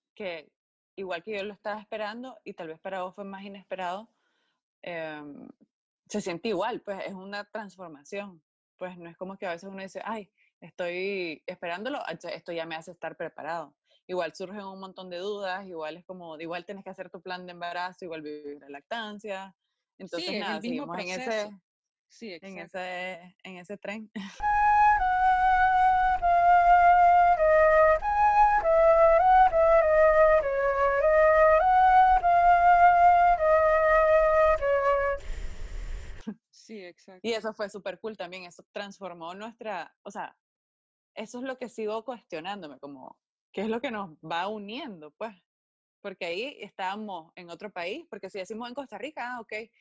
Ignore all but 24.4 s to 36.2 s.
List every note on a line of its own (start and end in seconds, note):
24.40 24.98 G#5
24.98 26.18 F#5
26.20 27.37 F5
27.37 27.97 D#5
28.01 28.61 G#5
28.62 29.18 E5
29.18 29.48 F#5
29.51 29.81 E5
29.81 30.41 D#5
30.42 31.01 C#5
31.01 31.59 D#5
31.59 32.19 F#5
32.21 33.37 F5
33.37 34.57 D#5
34.59 35.19 C#5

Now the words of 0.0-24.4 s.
que, igual que yo lo estaba esperando, y tal vez para vos fue más inesperado, em, se siente igual, pues es una transformación. Pues no es como que a veces uno dice, ay, estoy esperándolo, entonces esto ya me hace estar preparado. Igual surgen un montón de dudas, igual es como, igual tienes que hacer tu plan de embarazo, igual vivir la lactancia. Sí, Entonces, es el nada, seguimos en ese, Sí, en ese, en ese tren.